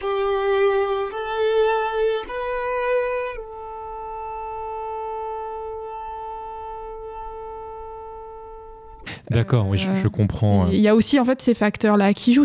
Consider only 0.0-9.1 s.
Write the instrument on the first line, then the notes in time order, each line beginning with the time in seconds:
violin
0.01 G4
1.11 A4
2.27 B4
3.36 A4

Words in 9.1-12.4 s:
d'accord, oui, je, je comprends. Il y a aussi en fait ces facteurs-là qui jouent.